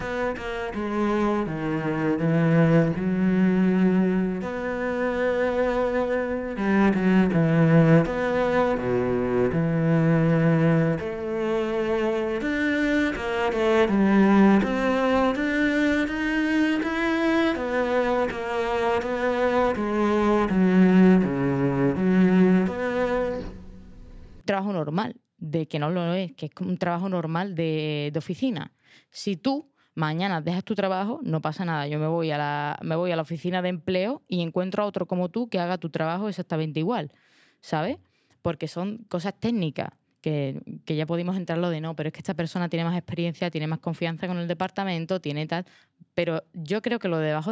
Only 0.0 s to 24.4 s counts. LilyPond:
\new Staff \with { instrumentName = "cello" } { \time 4/4 \tempo 4 = 82 b8 ais8 gis4 dis4 e4 | fis2 b2~ | b4 g8 fis8 e4 b4 | b,4 e2 a4~ |
a4 d'4 ais8 a8 g4 | c'4 d'4 dis'4 e'4 | b4 ais4 b4 gis4 | fis4 cis4 fis4 b4 | }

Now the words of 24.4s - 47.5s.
trabajo normal, de que no lo es, que es un trabajo normal de, de oficina. Si tú mañana dejas tu trabajo, no pasa nada. Yo me voy a la, me voy a la oficina de empleo y encuentro a otro como tú que haga tu trabajo exactamente igual, ¿sabes? Porque son cosas técnicas que, que ya pudimos entrarlo de no, pero es que esta persona tiene más experiencia, tiene más confianza con el departamento, tiene tal. Pero yo creo que lo de debajo